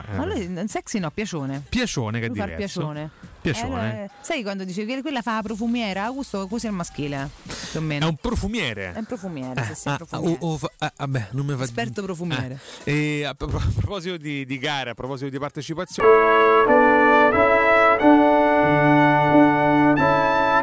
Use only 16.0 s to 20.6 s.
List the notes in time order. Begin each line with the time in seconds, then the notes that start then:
16.00 A3 E4 A4 C#5
16.65 B3 D4 D5
17.32 C#4 E4 E5
17.99 D4 F#5
18.63 D3
19.31 D4
19.96 C#4 E4 A5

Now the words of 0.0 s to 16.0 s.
eh. Ma lui sexy no, piacione. Piacione che Lui diverso. piacione. Piacione. Eh, sai quando dicevi che quella fa la profumiera? Augusto così è il maschile, più o meno. È un profumiere. È un profumiere, sì, sì, Ah, profumiere. oh, oh, ah, vabbè, non mi fa Esperto profumiere. Eh, e a, pro- a proposito di, di gare, a proposito di partecipazione,